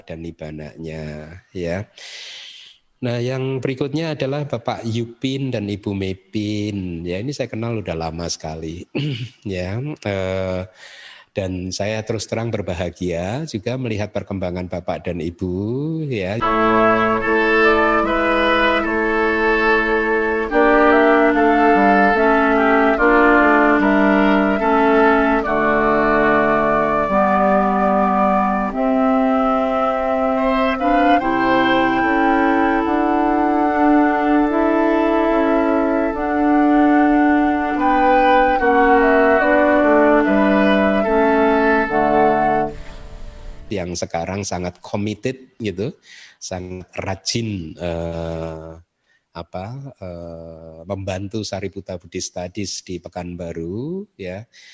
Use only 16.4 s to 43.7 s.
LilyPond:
<<
  \new Staff \with { instrumentName = "flute" } { \time 4/4 \tempo 4 = 73 cis''4. d''8 e''4 cis''4~ | cis''4 d''8 e''8 f''4 e''4 | d''4 e''2 d''4~ | d''2. e''4~ |
e''4. f''8 g''2 | fis''2 e''2 | fis''2 g''4 fis''8 e''8 | d''4 e''2 fis''4 | }
  \new Staff \with { instrumentName = "oboe" } { \time 4/4 e'4 a'4 b'4 a'4~ | a'4 g'4 a'4. g'8 | f'4 ais'4 a'4 fis'4~ | fis'4 g'2.~ |
g'4 c''8 b'8 c''4 a'4~ | a'1~ | a'2 b'4 fis'4~ | fis'4 b'4 a'2 | }
  \new Staff \with { instrumentName = "clarinet" } { \time 4/4 a4 e'2.~ | e'4 d'2 cis'4 | d'2 cis'4 a4~ | a4 b2 c'4~ |
c'4. d'8 e'2~ | e'4 d'4 e'2 | d'2. cis'4 | d'2 cis'4 a4 | }
  \new Staff \with { instrumentName = "bassoon" } { \time 4/4 a,4 a4 gis4 a4~ | a4 ais4 a8 g8 a4 | ais8 a8 g4 a4 d4~ | d4 g2 c'4~ |
c'2 c4 cis'4 | d'2. cis'4 | d'2 b4 ais4 | b8 a8 g4 a4 d4 | }
>>